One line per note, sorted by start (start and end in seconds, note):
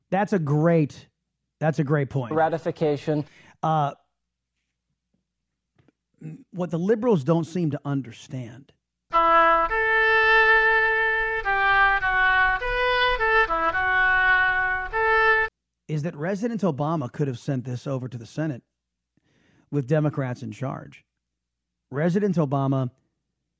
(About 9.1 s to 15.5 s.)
9.12 9.69 E4
9.69 11.44 A4
11.44 12.00 G4
12.00 12.59 F#4
12.60 13.18 B4
13.18 13.47 A4
13.48 13.72 E4
13.72 14.89 F#4
14.92 15.48 A4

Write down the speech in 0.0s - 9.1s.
That's a great. That's a great point. Ratification. Uh, what the liberals don't seem to understand